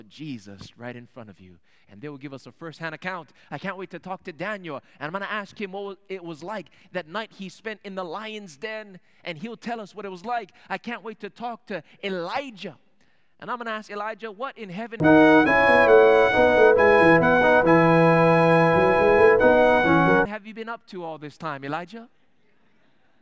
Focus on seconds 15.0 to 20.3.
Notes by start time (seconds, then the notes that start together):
15.00 D#4 A#4 F#5
15.45 C#4 E4 C#5 G#5
15.67 B3
15.86 A3 F#5
16.32 B3 D#4 B4
16.56 A3
16.75 G#3 E4 G#5
17.00 E3
17.20 B3 F#5
17.42 D#4
17.63 E3 E4 G#5
18.75 F#3
18.99 G#3
19.17 A3
19.39 B3 D#4 F#5
19.83 E3 C#4
20.05 F#3 A#4